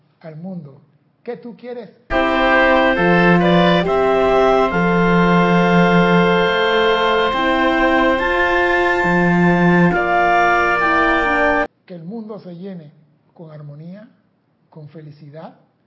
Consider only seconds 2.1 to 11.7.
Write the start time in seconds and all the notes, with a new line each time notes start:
2.10 C4 E4 G4 C5
2.95 F3 F4 A4
3.39 B4 D5
3.82 G4 C5 E5
3.88 C4
4.70 F3 A4 F5
6.45 A3
7.32 C4 E4 G5
8.17 F4 A5
9.03 F3
9.91 A#3 D5 F5
10.79 E4 G5
11.24 D4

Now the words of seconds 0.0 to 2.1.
al mundo? ¿Qué tú quieres